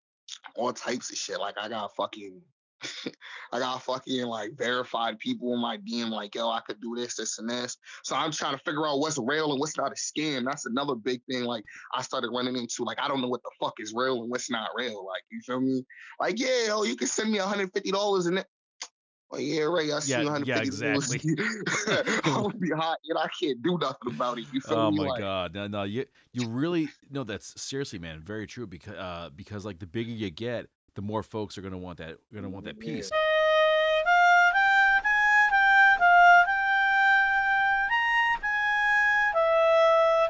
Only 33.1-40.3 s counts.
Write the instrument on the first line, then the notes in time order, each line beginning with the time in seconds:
clarinet
33.11 D#5
34.04 F5
34.52 G5
35.03 G#5
35.50 G5
35.98 F5
36.45 G5
37.89 A#5
38.41 G#5
39.33 E5